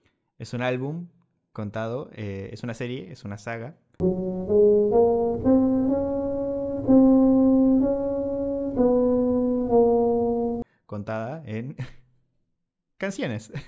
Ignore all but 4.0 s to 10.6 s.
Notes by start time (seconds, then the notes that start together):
4.00 F#3
4.48 G#3
4.91 A#3
5.44 C4
5.88 C#4
6.87 C4
7.80 C#4
8.76 B3
9.69 A#3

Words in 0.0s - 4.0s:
Es un álbum contado, eh, es una serie, es una saga